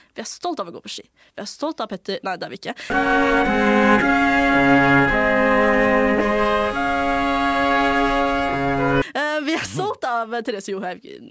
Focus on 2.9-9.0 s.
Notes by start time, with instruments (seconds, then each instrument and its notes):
2.90 cello A#3 C#4, oboe F#4, trumpet F#5
3.45 cello G#3 C4, oboe G#4
4.01 cello C#4, trumpet F5
4.54 cello C#3
5.08 cello G#3 C4, trumpet D#5
6.19 cello G#4, oboe C5
6.71 cello C#4, oboe C#5, trumpet F5
8.52 cello C#3
8.78 oboe B4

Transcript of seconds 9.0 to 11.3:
Uh, vi er stolt av Therese Johaug.